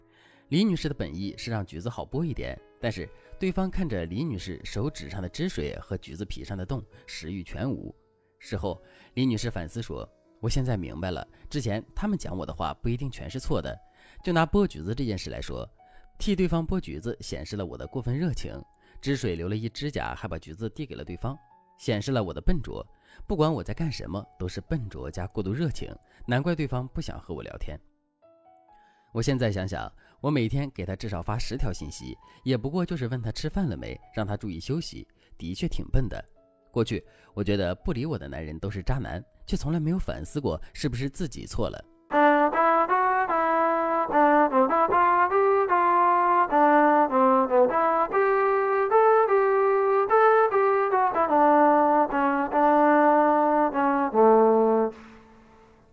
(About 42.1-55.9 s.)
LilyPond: \new Staff \with { instrumentName = "trombone" } { \time 4/4 \tempo 4 = 150 d'4 e'4 fis'4 e'4~ | e'4 d'4 c'8 e'8 f'4 | g'4 f'2 d'4~ | d'8 c'4 b8 e'4 g'4~ |
g'4 a'4 g'2 | a'4 g'4 fis'8 e'8 d'4~ | d'4 cis'4 d'2~ | d'4 cis'4 a2 | }